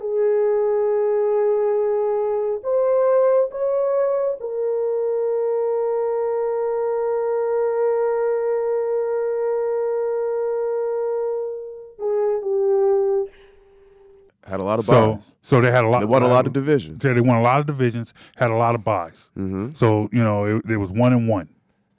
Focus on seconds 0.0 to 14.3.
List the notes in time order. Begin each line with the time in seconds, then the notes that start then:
0.00 G#4
2.63 C5
3.51 C#5
4.40 A#4
11.98 G#4
12.42 G4